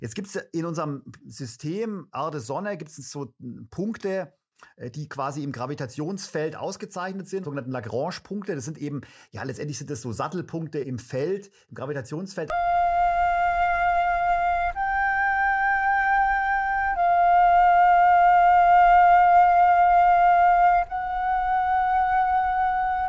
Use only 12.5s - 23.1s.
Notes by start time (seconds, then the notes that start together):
12.50 F5
14.74 G5
16.95 F5
20.88 F#5